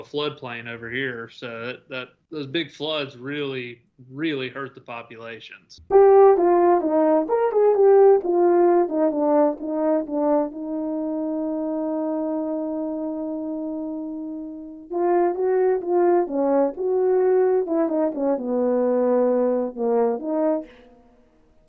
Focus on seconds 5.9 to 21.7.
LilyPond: \new Staff \with { instrumentName = "horn" } { \time 4/4 \tempo 4 = 130 g'4 f'4 dis'4 ais'8 gis'8 | g'4 f'4. dis'8 d'4 | dis'4 d'4 dis'2~ | dis'1~ |
dis'2.~ dis'8 f'8~ | f'8 fis'4 f'4 cis'4 fis'8~ | fis'4. e'8 dis'8 cis'8 b4~ | b2 ais4 dis'4 | }